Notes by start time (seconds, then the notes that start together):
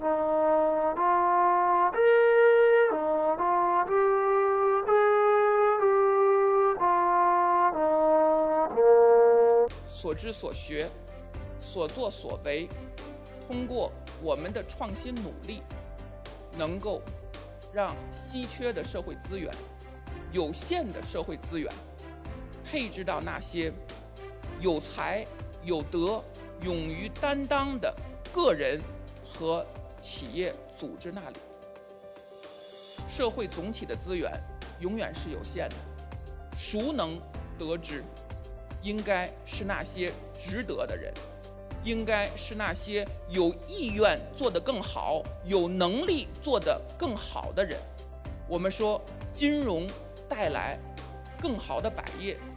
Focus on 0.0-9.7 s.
0.00 D#4
0.95 F4
1.94 A#4
2.90 D#4
3.38 F4
3.87 G4
4.87 G#4
5.79 G4
6.79 F4
7.72 D#4
8.72 A#3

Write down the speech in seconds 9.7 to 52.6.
所知所学、所作所为，通过我们的创新努力，能够让稀缺的社会资源、有限的社会资源，配置到那些有才、有德、勇于担当的个人。和企业组织那里，社会总体的资源永远是有限的，孰能得之？应该是那些值得的人，应该是那些有意愿做得更好、有能力做得更好的人。我们说，金融带来更好的百业，